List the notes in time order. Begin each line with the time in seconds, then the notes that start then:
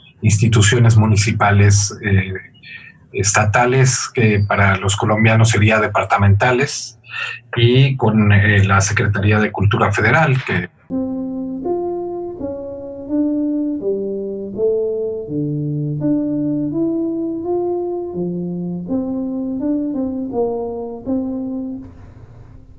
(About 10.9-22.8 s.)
10.90 C4
11.64 F4
12.39 C#4
13.08 D4
13.80 G3
14.55 A3
15.27 D3
16.00 D4
16.71 E4
17.43 F4
18.14 F3
18.88 C4
19.59 D4
19.93 C4
20.32 A#3
21.05 C4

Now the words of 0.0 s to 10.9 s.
instituciones municipales, eh, estatales, que para los colombianos sería departamentales, y con eh, la Secretaría de Cultura Federal, que